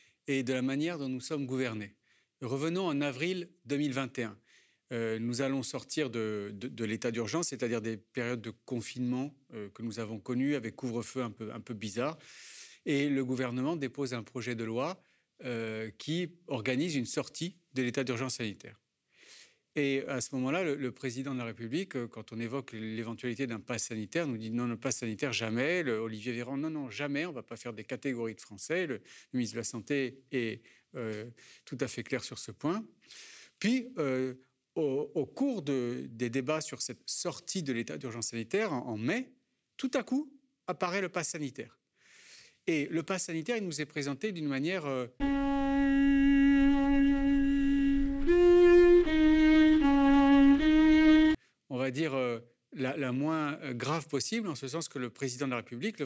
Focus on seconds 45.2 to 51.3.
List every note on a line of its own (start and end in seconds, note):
45.20 48.27 C#4
48.27 49.04 F4
49.06 49.81 D#4
49.81 50.58 C#4
50.59 51.35 D#4